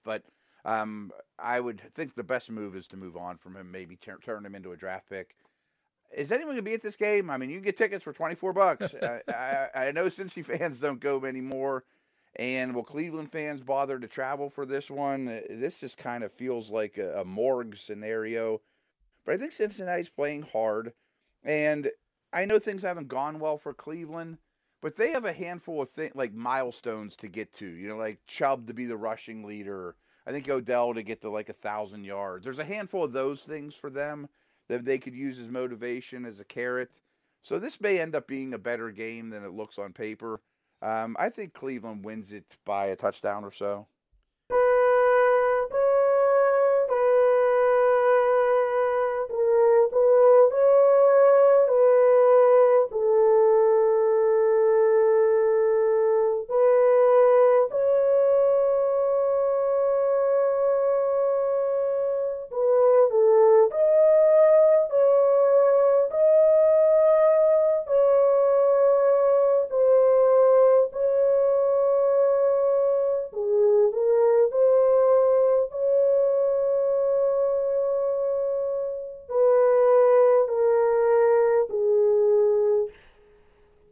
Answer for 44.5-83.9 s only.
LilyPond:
\new Staff \with { instrumentName = "horn" } { \time 4/4 \tempo 4 = 50 b'4 cis''4 b'2 | ais'8 b'8 cis''4 b'4 a'4~ | a'2 b'4 cis''4~ | cis''2. b'8 a'8 |
dis''4 cis''4 dis''4. cis''8~ | cis''4 c''4 cis''2 | gis'8 ais'8 c''4 cis''2~ | cis''4 b'4 ais'4 gis'4 | }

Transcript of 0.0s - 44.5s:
But um, I would think the best move is to move on from him, maybe turn, turn him into a draft pick. Is anyone going to be at this game? I mean, you can get tickets for 24 bucks. I, I, I know Cincy fans don't go anymore. And will Cleveland fans bother to travel for this one? Uh, this just kind of feels like a, a morgue scenario. But I think Cincinnati's playing hard. And I know things haven't gone well for Cleveland, but they have a handful of things like milestones to get to. You know, like Chubb to be the rushing leader. I think Odell to get to like a thousand yards. There's a handful of those things for them that they could use as motivation, as a carrot. So this may end up being a better game than it looks on paper. Um, I think Cleveland wins it by a touchdown or so.